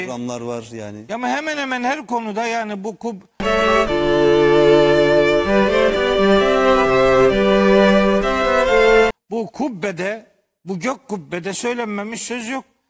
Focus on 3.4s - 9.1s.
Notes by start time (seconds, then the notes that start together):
3.40 A3 A4 C#5 E5
3.65 G4
3.86 D3 F4 A4 D5
5.44 G3 G4 B4
5.67 A3 C5
5.91 B3 D5
6.17 G3
6.38 C4 E5
6.64 C5
6.75 B4
6.85 C3 C5
7.28 G3 B4 D5
8.22 C4 C5 E5
8.44 B3
8.65 A3 A4 F5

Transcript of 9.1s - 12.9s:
bu kubbede, bu gök kubbede söylenmemiş söz yok.